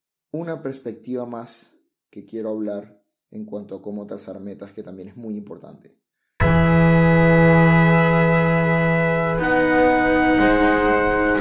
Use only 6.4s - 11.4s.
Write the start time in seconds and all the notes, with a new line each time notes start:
6.40 E3 G#4 B4 E5
9.38 B3 D#4 F#5
10.39 G#3 C5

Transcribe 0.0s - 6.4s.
una perspectiva más que quiero hablar en cuanto a cómo trazar metas que también es muy importante.